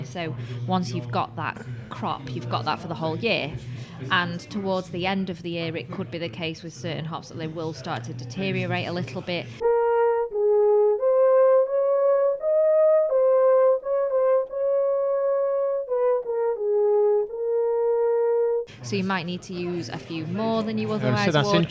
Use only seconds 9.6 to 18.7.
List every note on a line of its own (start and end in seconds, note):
9.60 10.30 A#4
10.31 10.98 G#4
10.98 11.66 C5
11.66 12.36 C#5
12.40 13.09 D#5
13.09 13.79 C5
13.82 14.10 C#5
14.10 14.45 C5
14.49 15.87 C#5
15.87 16.22 B4
16.25 16.56 A#4
16.56 17.26 G#4
17.29 18.67 A#4